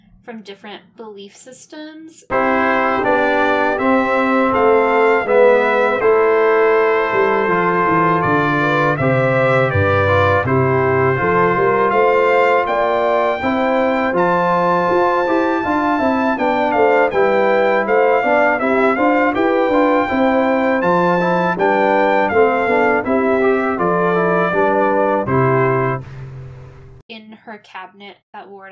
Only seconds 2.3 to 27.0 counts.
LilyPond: <<
  \new Staff \with { instrumentName = "trumpet" } { \time 4/4 \tempo 4 = 81 c''4 d''4 e''4 f''4 | e''4 c''2. | d''4 e''4 d''4 c''4~ | c''4 f''4 g''2 |
a''2. g''8 f''8 | g''4 f''4 e''8 f''8 g''4~ | g''4 a''4 g''4 f''4 | e''4 d''2 c''4 | }
  \new Staff \with { instrumentName = "horn" } { \time 4/4 g'2. a'4 | b'4 a'2.~ | a'8 b'8 c''4 b'4 g'4 | a'8 ais'8 c''4 d''4 c''4~ |
c''2 f''8 e''8 d''8 c''8 | b'4 c''8 d''8 g'8 c''8 b'4 | c''2 b'4 a'4 | g'4 a'4 b'4 g'4 | }
  \new Staff \with { instrumentName = "trombone" } { \time 4/4 e'4 d'4 c'2 | b4 e'2 f'4~ | f'4 g'4. f'8 e'4 | f'2. e'4 |
f'4. g'8 f'8 e'8 d'4 | e'4. d'8 e'8 f'8 g'8 f'8 | e'4 f'8 e'8 d'4 c'8 d'8 | e'8 g'8 f'8 e'8 d'4 e'4 | }
  \new Staff \with { instrumentName = "tuba" } { \time 4/4 c'4 b4 c'4 a4 | gis4 a4. g8 f8 e8 | d4 c4 g,4 c4 | f8 g8 a4 ais4 c'4 |
f4 f'8 e'8 d'8 c'8 b8 a8 | g4 a8 b8 c'8 d'8 e'8 d'8 | c'4 f4 g4 a8 b8 | c'4 f4 g4 c4 | }
>>